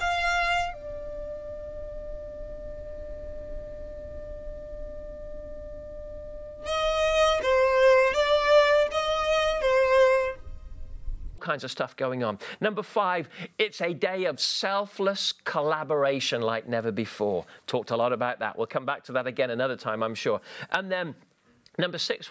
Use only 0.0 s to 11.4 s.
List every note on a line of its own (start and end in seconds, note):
0.00 0.73 F5
0.73 6.66 D5
6.66 7.40 D#5
7.42 8.13 C5
8.13 8.88 D5
8.91 9.61 D#5
9.61 10.35 C5